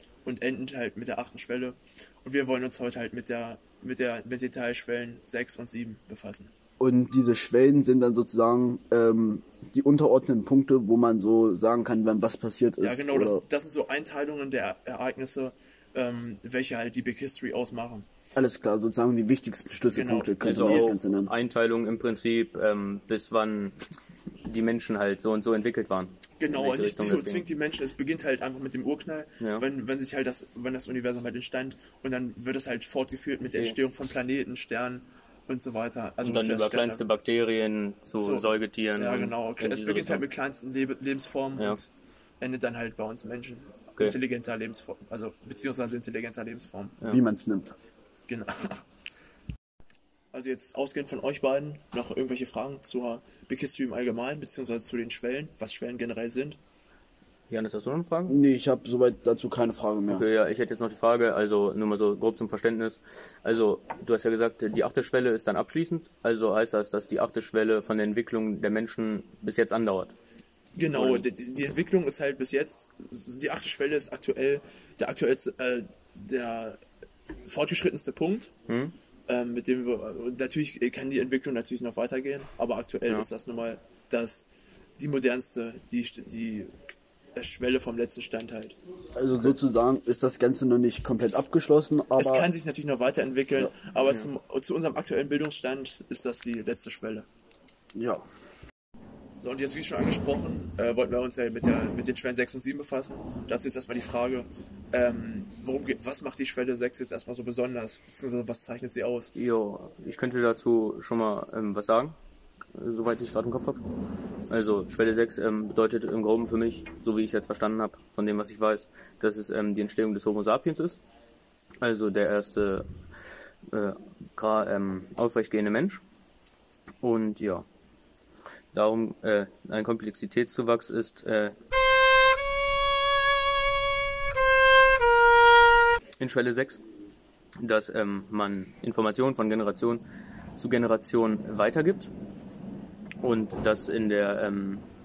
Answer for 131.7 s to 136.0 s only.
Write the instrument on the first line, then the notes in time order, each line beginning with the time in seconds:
oboe
131.71 C5
132.36 C#5
134.35 C5
134.99 A#4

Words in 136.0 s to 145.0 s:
in Schwelle 6, dass ähm, man Informationen von Generation zu Generation weitergibt und dass in der ähm,